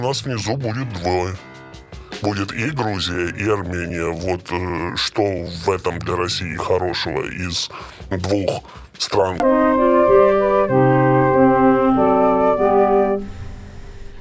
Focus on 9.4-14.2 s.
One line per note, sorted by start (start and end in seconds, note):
9.40 10.05 C4
9.40 10.34 C5
9.40 9.74 D#5
9.46 9.77 D#4
9.76 10.07 F4
9.76 10.67 D5
10.07 10.69 G3
10.07 10.69 G4
10.39 10.66 B4
10.66 11.31 C3
10.66 11.31 D#4
10.66 11.91 G4
10.66 11.92 C5
11.31 12.54 C4
11.31 11.95 C4
11.94 12.58 F#3
11.94 12.57 A4
11.94 13.20 D5
12.54 13.21 G3
12.54 13.16 B3
12.54 13.20 G4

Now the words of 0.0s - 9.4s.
нас внизу будет двое. Будет и Грузия, и Армения. Вот э, что в этом для России хорошего из двух стран,